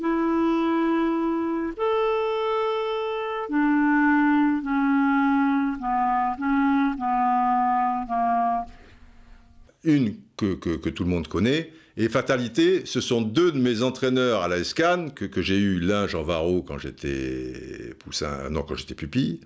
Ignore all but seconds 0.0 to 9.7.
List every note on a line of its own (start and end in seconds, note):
0.00 1.73 E4
1.76 3.49 A4
3.49 4.62 D4
4.62 5.77 C#4
5.78 6.36 B3
6.37 6.95 C#4
6.97 8.06 B3
8.06 8.64 A#3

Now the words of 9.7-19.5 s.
une que, tout le monde connaît, et fatalité, ce sont deux de mes entraîneurs à la SCAN, que, j'ai eu, l'un Jean Varro quand j'étais poussin, non, quand j'étais pupille,